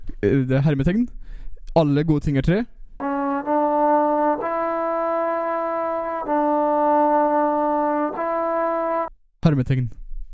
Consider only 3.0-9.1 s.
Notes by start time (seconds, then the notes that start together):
3.00 C#4
3.44 D4
4.41 E4
6.25 D4
8.16 E4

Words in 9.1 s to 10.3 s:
Hermetegn